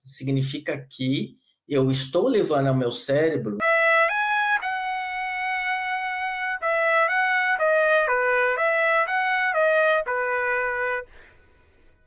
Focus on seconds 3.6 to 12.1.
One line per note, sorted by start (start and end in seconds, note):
3.60 4.09 E5
4.09 4.58 G#5
4.61 6.60 F#5
6.61 7.08 E5
7.08 7.58 F#5
7.58 8.07 D#5
8.07 8.56 B4
8.56 9.06 E5
9.06 9.53 F#5
9.53 10.03 D#5
10.06 11.05 B4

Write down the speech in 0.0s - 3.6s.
significa que eu estou levando ao meu cérebro